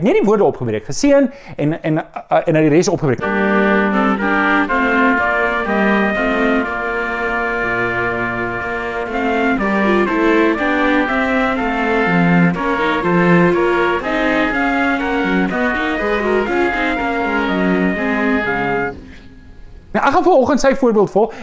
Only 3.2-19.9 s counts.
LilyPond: <<
  \new Staff \with { instrumentName = "trumpet" } { \time 4/4 \tempo 4 = 122 g'4. a'8 ais'4 c''4 | d''4 dis''2 d''4~ | d''1 | f''4 d''4 c''4 d''4 |
e''4 f''2 cis''4 | c''4 cis''4 dis''4 f''4 | fis''4 dis''2 f''4~ | f''4 dis''2 f''4 | }
  \new Staff \with { instrumentName = "oboe" } { \time 4/4 d'2 g'4 f'4~ | f'4 g'4 f'2~ | f'1~ | f'4 ais'4 a'4 g'4~ |
g'4 a'2 ais'4 | a'4 ais'4 gis'2 | ais'4 fis'4 b'8 ais'8 gis'4 | ais'2 gis'2 | }
  \new Staff \with { instrumentName = "viola" } { \time 4/4 ais4. c'8 d'4 c'4 | ais2 c'4 ais4~ | ais1 | c'4 g'8 f'8 e'4 d'4 |
c'2. cis'8 dis'8 | f'2 dis'4 cis'4~ | cis'4 b8 dis'8 gis'8 fis'8 f'8 dis'8 | cis'2 c'4 gis4 | }
  \new Staff \with { instrumentName = "cello" } { \time 4/4 g2. a4 | ais4 g4 a4 ais4~ | ais4 ais,2 ais4 | a4 g4 a4 b4 |
c'4 a4 f4 ais4 | f4 ais4 c'4 cis'4 | ais8 fis8 b8 ais8 gis4 cis'8 c'8 | ais8 gis8 fis4 gis4 cis4 | }
>>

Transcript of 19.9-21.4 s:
Nou ek gaan vanoggend sy voorbeeld volg.